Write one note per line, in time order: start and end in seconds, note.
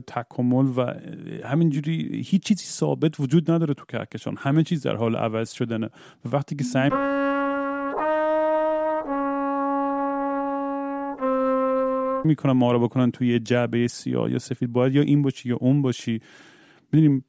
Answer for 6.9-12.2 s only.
6.90 7.96 C#4
7.99 9.04 D#4
9.04 11.18 C#4
11.18 12.24 C4